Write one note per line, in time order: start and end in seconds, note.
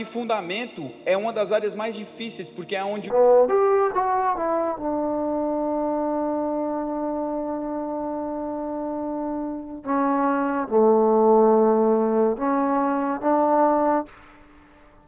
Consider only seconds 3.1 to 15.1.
3.10 3.48 B3
3.48 3.90 G4
3.94 4.36 F#4
4.36 4.77 E4
4.77 9.84 D4
9.84 10.67 C#4
10.67 12.36 A3
12.36 13.21 C#4
13.21 14.05 D4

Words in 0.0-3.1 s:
fundamento é uma das áreas mais difíceis, porque é onde